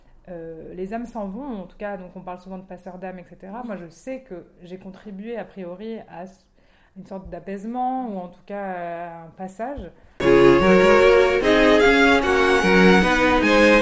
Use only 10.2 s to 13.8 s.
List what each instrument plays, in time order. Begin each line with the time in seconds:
10.20 cello C#3, viola F4, violin G#4 C#5
10.60 cello F#3, viola F#4, violin A#4
10.81 cello G#3
11.02 cello A#3
11.40 cello C4, viola D#4, violin G#4 D#5
11.79 viola C#4, cello C#4, violin F5
12.22 cello A#3, violin F#4 F#5
12.62 cello F#3, violin A#4
13.02 cello B3, viola D#4, violin B4
13.41 cello G#3, violin C5 G#5